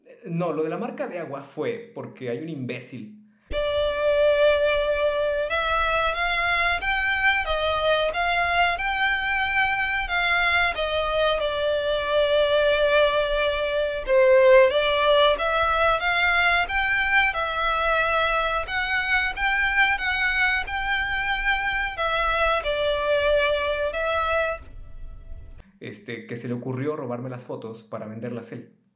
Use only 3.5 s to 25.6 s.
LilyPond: \new Staff \with { instrumentName = "violin" } { \time 4/4 \tempo 4 = 91 d''2. e''4 | f''4 g''4 dis''4 f''4 | g''2 f''4 dis''4 | d''1 |
c''4 d''4 e''4 f''4 | g''4 e''2 fis''4 | g''4 fis''4 g''2 | e''4 d''2 e''4 | }